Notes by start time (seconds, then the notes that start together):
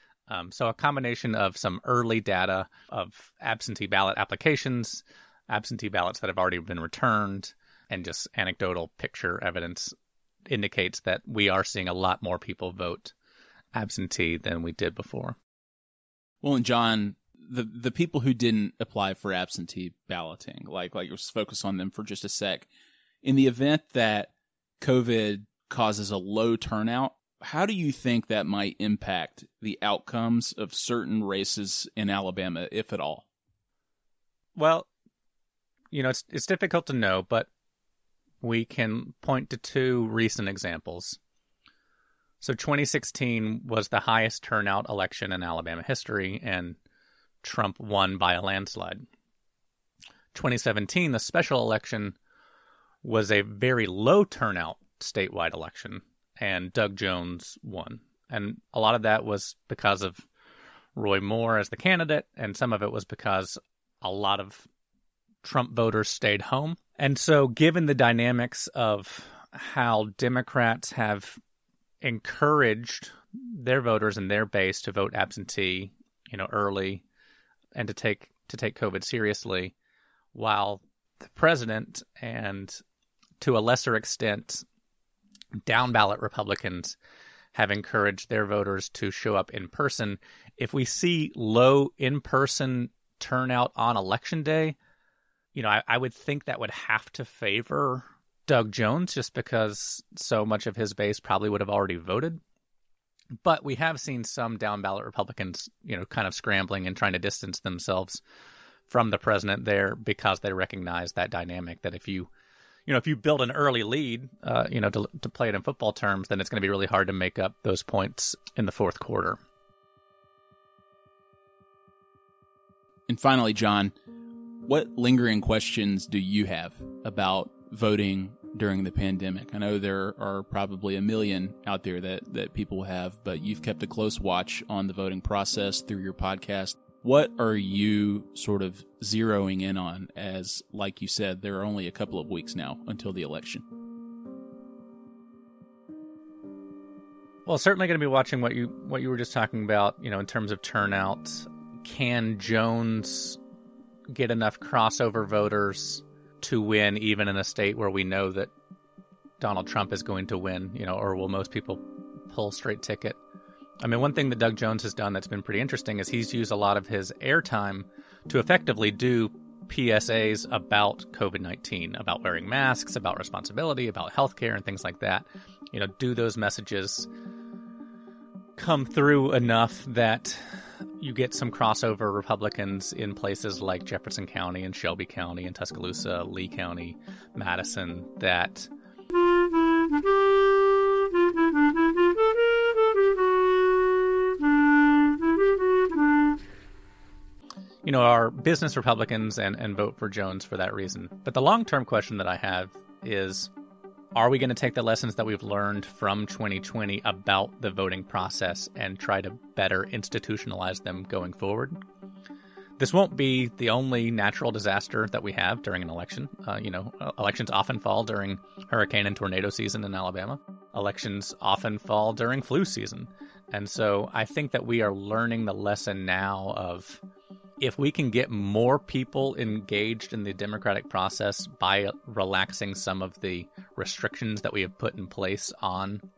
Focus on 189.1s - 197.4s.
189.10 F4
189.49 E4
189.88 D4
190.03 G4
191.10 F4
191.33 E4
191.51 D4
191.73 E4
191.93 F4
192.14 A4
192.34 A#4
192.74 A4
192.94 G4
193.15 F#4
194.38 D4
195.18 E4
195.36 G4
195.57 F#4
195.89 D4 E4